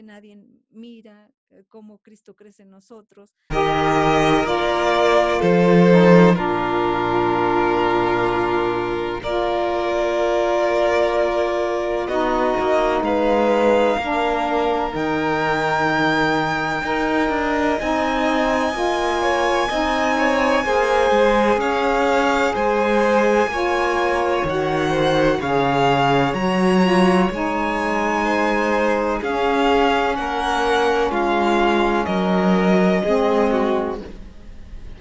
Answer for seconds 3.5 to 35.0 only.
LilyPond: <<
  \new Staff \with { instrumentName = "violin" } { \time 4/4 \tempo 4 = 63 dis''4 d''4 c''4 ais'4~ | ais'2 d''2~ | d''4 dis''4 f''2 | g''2. gis''4~ |
gis''2. f''4 | gis''2 fis''4 f''4 | ais''4 gis''2 f''4 | fis''4 f''4 dis''2 | }
  \new Staff \with { instrumentName = "violin" } { \time 4/4 ais'2 a'4 f'4~ | f'2 ais'2~ | ais'4 fis'4 b'4 ais'4~ | ais'2 dis''2~ |
dis''8 cis''8 dis''8 cis''8 c''4 cis''4 | c''4 cis''4. c''8 cis''4~ | cis''2 c''4 gis'4 | ais'4 f'4 ais'4 gis'8 fis'8 | }
  \new Staff \with { instrumentName = "saxophone" } { \time 4/4 g'4 f'4. dis'8 d'4~ | d'2 f'2~ | f'4 dis'2 d'4 | dis'2 ais'4 dis'4 |
f'4 dis'4 gis'2~ | gis'4 f'4 fis'4 gis'4 | fis'8 f'8 dis'2 cis'4~ | cis'2. c'4 | }
  \new Staff \with { instrumentName = "cello" } { \time 4/4 dis4 ais4 f4 ais,4~ | ais,2 ais2~ | ais4 b8 ais8 gis4 ais4 | dis2 dis'8 d'8 c'4 |
ais4 c'4 ais8 gis8 cis'4 | gis4 ais4 dis4 cis4 | fis4 gis2 cis'4 | ais4 gis4 fis4 gis4 | }
>>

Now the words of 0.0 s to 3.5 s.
nadie mira eh, cómo Cristo crece en nosotros,